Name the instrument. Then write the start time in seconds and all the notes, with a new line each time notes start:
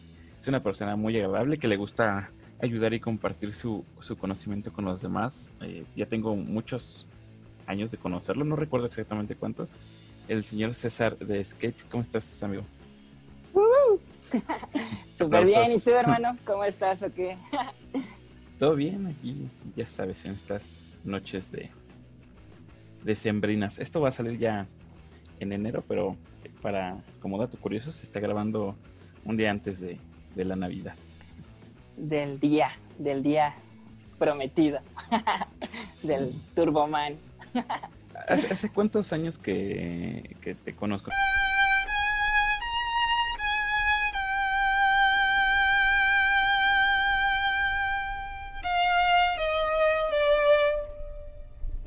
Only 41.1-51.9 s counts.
violin
41.10 G5
41.87 G#5
42.60 A#5
43.38 G#5
44.12 G5
48.63 F5
49.37 D#5
50.11 D5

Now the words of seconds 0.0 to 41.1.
Es una persona muy agradable que le gusta ayudar y compartir su, conocimiento con los demás. Eh, ya tengo muchos años de conocerlo, no recuerdo exactamente cuántos. El señor César de Skates, ¿cómo estás, amigo? Uh, Súper bien, ¿y tú, hermano? ¿Cómo estás o qué? Todo bien aquí, ya sabes, en estas noches de decembrinas. Esto va a salir ya en enero, pero para como dato curioso, se está grabando un día antes de, la Navidad. Del día, del día prometido, del Turboman. ¿Hace, cuántos años que, te conozco?